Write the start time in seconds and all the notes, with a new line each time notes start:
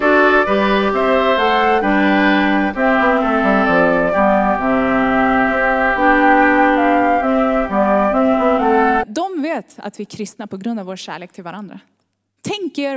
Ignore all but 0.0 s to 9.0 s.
0.00 D4 F#4 A4 D5
0.46 G3 G4 B4
0.92 C4 C5 E5
1.37 A3 A4 F#5
1.81 G3 D4 B4 G5
2.74 C4 G4 E5
2.99 B3
3.21 A3 A4
3.42 G3
3.64 F3 D5
4.12 G3 B3 G4
4.57 C3 C4 E5
5.50 C4
5.94 B3 D4 G5
6.76 F5
7.20 C4 E5
7.68 G3 B3 D5
8.10 C4 E5
8.38 B3
8.58 A3 A4 F#5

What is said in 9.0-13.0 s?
de vet att vi är kristna på grund av vår kärlek till varandra. Tänk er